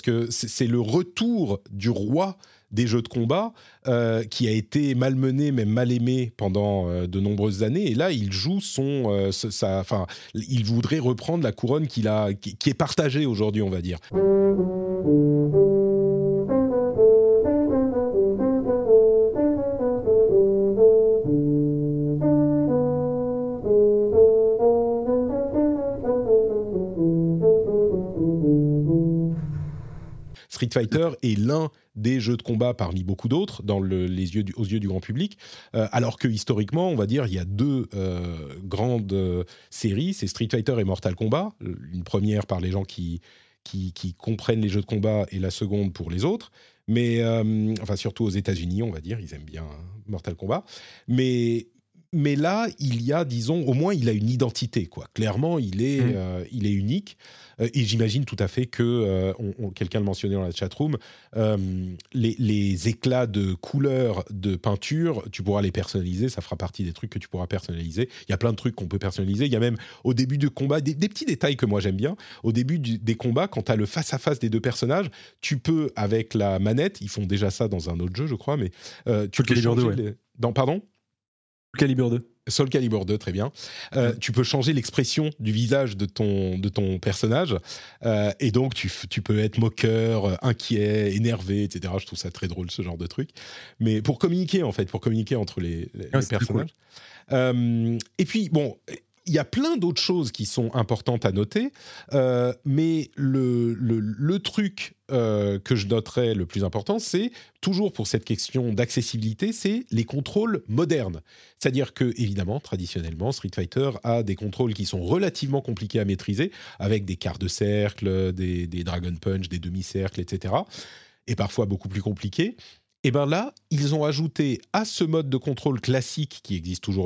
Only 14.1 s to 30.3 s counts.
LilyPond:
\new Staff \with { instrumentName = "tuba" } { \time 4/4 \tempo 4 = 126 g4 fis4 d4 g4~ | g4 c'8 b8 a4 d'8 c'8 | b8 g8 c'8 b8 a4 d'8 cis'8 | b8 a8 g4 a4 d4~ |
d4 d'4 b2 | gis4 a4 ais4 b8 cis'8 | d'8 cis'8 b8 a8 gis8 fis8 e4 | a8 gis8 fis8 e8 d4 e4 | }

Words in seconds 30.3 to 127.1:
Street Fighter est l'un des jeux de combat parmi beaucoup d'autres dans le- les yeux aux yeux du grand public, alors que historiquement, on va dire, il y a deux grandes séries, c'est Street Fighter et Mortal Kombat. Une première par les gens qui comprennent les jeux de combat et la seconde pour les autres. Mais, euh, enfin, surtout aux États-Unis, on va dire, ils aiment bien hein, Mortal Kombat. Mais, mais là, il y a, disons, au moins, il a une identité, quoi. Clairement, il est, Mhm. euh, il est unique. Euh, et j'imagine tout à fait que, euh, on- on- quelqu'un le mentionnait dans la chatroom, euh, les, les éclats de couleurs de peinture, tu pourras les personnaliser, ça fera partie des trucs que tu pourras personnaliser. Il y a plein de trucs qu'on peut personnaliser. Il y a même au début du combat des, des petits détails que moi j'aime bien. Au début du- des combats, quand tu as le face-à-face des deux personnages, tu peux, avec la manette, ils font déjà ça dans un autre jeu, je crois, mais euh, tu Soul peux Calibur changer 2, les- dans, pardon? Calibre 2. Soul Calibur 2, très bien. Euh, Tu peux changer l'expression du visage de ton, de ton personnage. Euh, et donc, tu, tu peux être moqueur, euh, inquiet, énervé, etc. Je trouve ça très drôle, ce genre de truc. Mais pour communiquer, en fait, pour communiquer entre les, les- plus personnages. Euh, et puis, bon, il y a plein d'autres choses qui sont importantes à noter. euh, mais le, le, truc euh, que je noterais le plus important, c'est toujours pour cette question d'accessibilité, c'est les contrôles modernes. C'est-à-dire que, évidemment, traditionnellement, Street Fighter a des contrôles qui sont relativement compliqués à maîtriser, avec des quarts de cercle, des, des Dragon Punch, des demi-cercles, etc. Et parfois beaucoup plus compliqués. Et bien là, ils ont ajouté à ce mode de contrôle classique, qui existe toujours